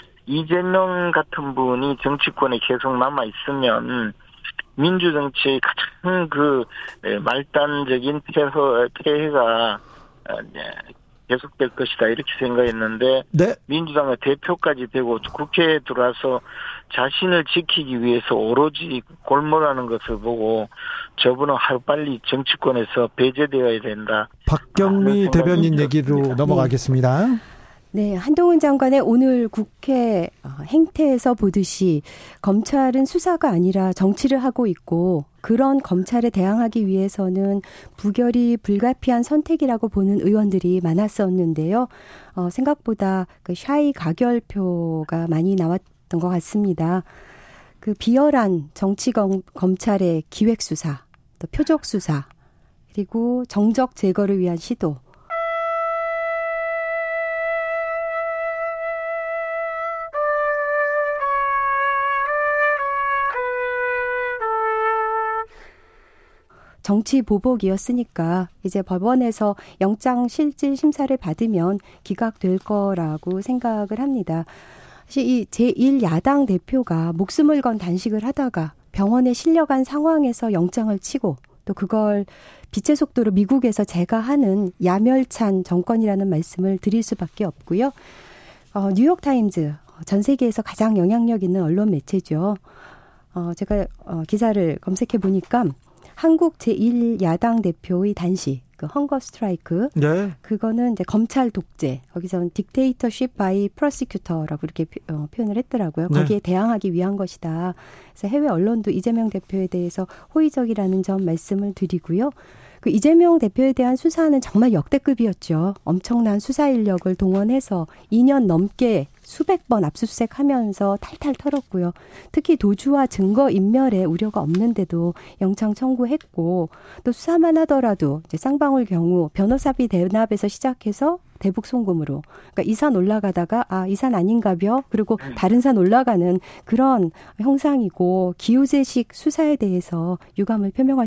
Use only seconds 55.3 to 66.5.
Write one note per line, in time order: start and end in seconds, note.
55.30 60.12 E5
60.13 61.20 D5
61.20 62.26 C#5
62.26 62.78 D5
62.78 63.32 C#5
63.34 64.40 B4
64.40 65.47 A4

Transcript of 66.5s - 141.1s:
정치 보복이었으니까 이제 법원에서 영장 실질 심사를 받으면 기각될 거라고 생각을 합니다. 사실 이 제1야당 대표가 목숨을 건 단식을 하다가 병원에 실려간 상황에서 영장을 치고 또 그걸 빛의 속도로 미국에서 제가 하는 야멸찬 정권이라는 말씀을 드릴 수밖에 없고요. 어, 뉴욕타임즈 전 세계에서 가장 영향력 있는 언론 매체죠. 어, 제가 어, 기사를 검색해 보니까 한국 제1야당 대표의 단식, 그 hunger strike, 네. 그거는 이제 검찰 독재, 거기서는 dictatorship by prosecutor라고 이렇게 표- 어, 표현을 했더라고요. 네. 거기에 대항하기 위한 것이다. 그래서 해외 언론도 이재명 대표에 대해서 호의적이라는 점 말씀을 드리고요. 그 이재명 대표에 대한 수사는 정말 역대급이었죠. 엄청난 수사 인력을 동원해서 2년 넘게 수백 번 압수수색하면서 탈탈 털었고요. 특히 도주와 증거 인멸에 우려가 없는데도 영장 청구했고 또 수사만 하더라도 이제 쌍방울 경우 변호사비 대납에서 시작해서 대북 송금으로 그러니까 이 산 올라가다가 아 이 산 아닌가벼 그리고 다른 산 올라가는 그런 형상이고 기우제식 수사에 대해서 유감을 표명할